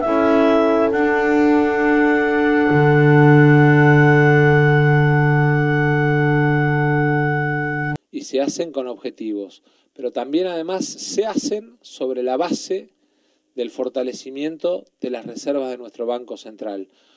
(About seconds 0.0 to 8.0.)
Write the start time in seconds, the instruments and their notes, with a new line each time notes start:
0.00 double bass C#4, clarinet E4 E5, horn A4
0.92 double bass D4, clarinet D4 F#5
2.70 double bass D3